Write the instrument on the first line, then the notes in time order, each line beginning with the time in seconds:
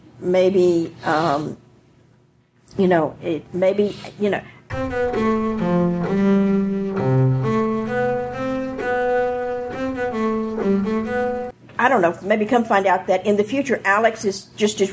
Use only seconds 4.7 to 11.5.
double bass
4.71 C4
4.90 B3
5.15 A3
5.59 F3
6.07 G3
6.99 C3
7.43 A3
7.87 B3
8.33 C4
8.81 B3
9.73 C4
9.95 B3
10.12 A3
10.61 G3
10.84 A3
11.05 B3